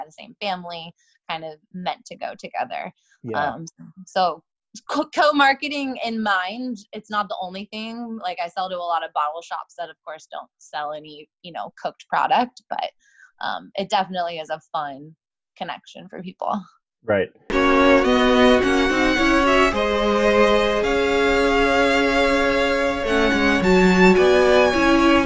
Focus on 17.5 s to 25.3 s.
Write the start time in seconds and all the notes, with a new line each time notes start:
17.50 A#3 C#4 F#4 C#5
18.04 B3 D#5
18.62 A#3 C#4 F#5
18.89 C4 D#4
19.16 C#4 E4 C#5
19.43 F#4 E5
19.71 G#3 G#4 C5 D#5
20.82 C#4 C#5 F5
23.03 A3 C#4 F#5
23.32 G#3
23.61 F#3 F#4 A5
24.15 B3 D5 G#5
24.72 C#4 E4 C#5